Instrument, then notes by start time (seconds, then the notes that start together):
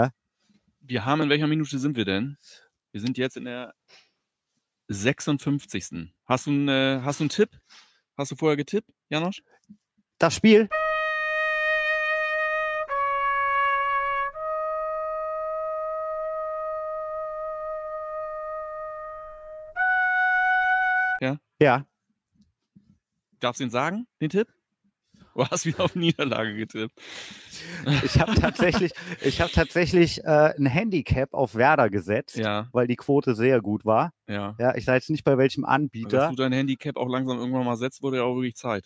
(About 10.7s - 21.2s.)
trumpet
10.71 D#5
12.88 C#5
14.32 D#5
19.75 F#5